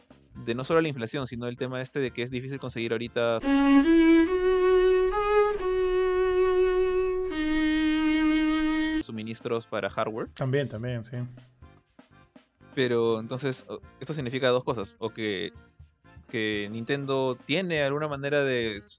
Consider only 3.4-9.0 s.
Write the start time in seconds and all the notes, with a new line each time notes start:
3.43 C#4
3.84 E4
4.27 F#4
5.11 G#4
5.60 F#4
7.31 D#4